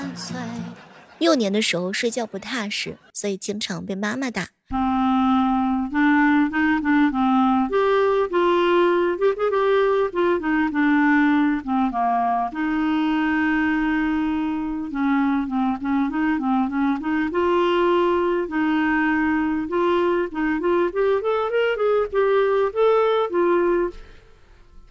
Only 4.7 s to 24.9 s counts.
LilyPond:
\new Staff \with { instrumentName = "clarinet" } { \time 4/4 \tempo 4 = 100 c'2 d'4 dis'8 d'8 | c'4 g'4 f'4. g'16 gis'16 | g'4 f'8 dis'8 d'4. c'8 | ais4 dis'2.~ |
dis'4 cis'4 c'8 cis'8 dis'8 c'8 | cis'8 dis'8 f'2 dis'4~ | dis'4 f'4 dis'8 f'8 g'8 a'8 | ais'8 gis'8 g'4 a'4 f'4 | }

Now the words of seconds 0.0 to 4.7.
幼年的时候睡觉不踏实，所以经常被妈妈打。